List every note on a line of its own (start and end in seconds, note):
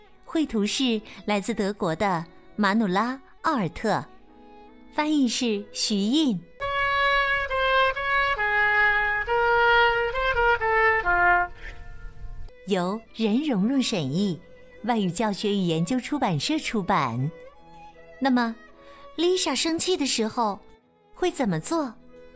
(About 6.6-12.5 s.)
6.60 7.48 C#5
7.49 7.93 C5
7.95 8.36 C#5
8.36 9.25 G#4
9.27 10.13 A#4
10.13 10.35 C5
10.35 10.57 A#4
10.60 11.04 A4
11.04 11.48 F4